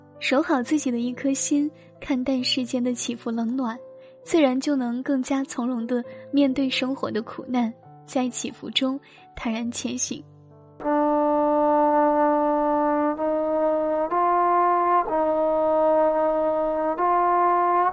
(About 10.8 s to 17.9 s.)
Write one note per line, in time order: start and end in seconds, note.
10.80 13.16 D4
13.16 14.10 D#4
14.10 15.05 F4
15.09 16.97 D#4
16.97 17.92 F4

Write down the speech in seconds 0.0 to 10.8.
守好自己的一颗心，看淡世间的起伏冷暖，自然就能更加从容地面对生活的苦难。在起伏中坦然前行，